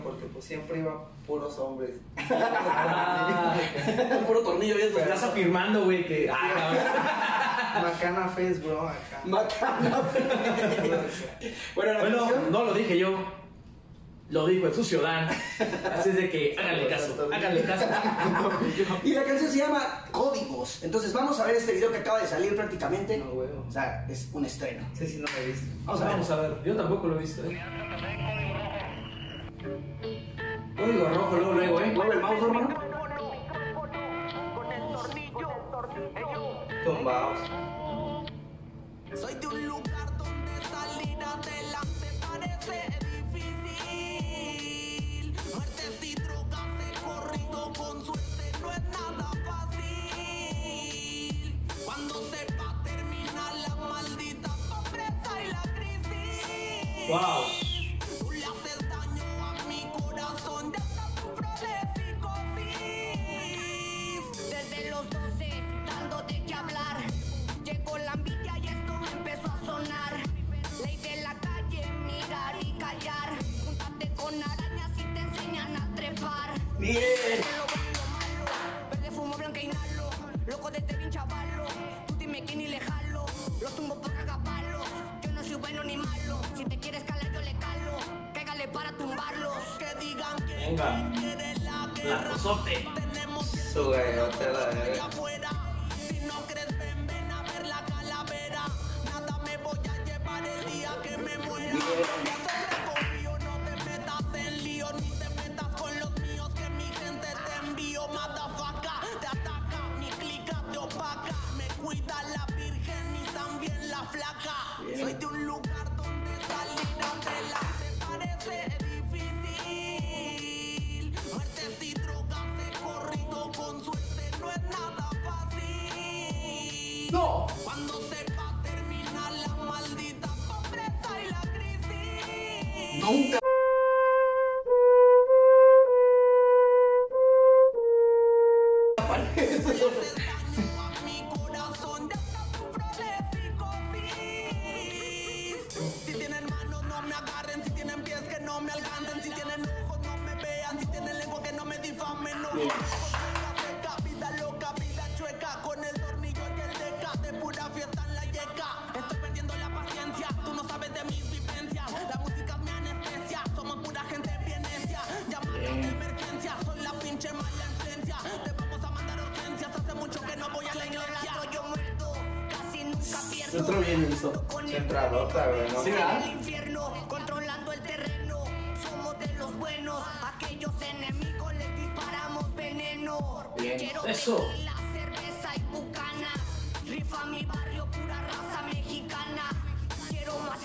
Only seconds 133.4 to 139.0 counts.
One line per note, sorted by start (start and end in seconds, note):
133.42 134.65 C5
134.66 135.26 B4
135.26 135.85 C5
135.85 137.09 B4
137.10 137.72 C5
137.74 138.98 A#4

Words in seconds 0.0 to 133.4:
porque pues siempre iba puros hombres. Ah, Puro tornillo, ya estás afirmando, güey, que. Ah, Macana Face, bro, acá. Macana. bueno, la bueno, canción- no lo dije yo. Lo dijo el sucio Dan. Así es de que háganle caso, háganle caso. Y la canción se llama Códigos. Entonces vamos a ver este video que acaba de salir prácticamente. No, huevo. O sea, es un estreno. Sí, sí, no lo he visto. Vamos a ver. Vamos a ver, yo tampoco lo he visto, ¿eh? Código rojo, luego, luego, ¿eh? Mueve el mouse, hermano. Tumbados. Soy de un psicosis. Desde los 12, dando de qué hablar. Llegó la envidia y esto empezó a sonar. Ley de la calle, mirar y callar. Júntate con arañas y te enseñan a trepar. Bien. Quiere la. Tenemos Su gallote la verga. Nunca